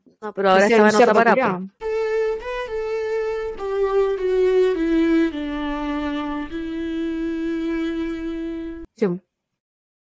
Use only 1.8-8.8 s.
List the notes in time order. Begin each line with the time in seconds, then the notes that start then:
1.81 A4
2.40 B4
2.67 A4
3.58 G4
4.17 F#4
4.75 E4
5.31 D4
6.50 E4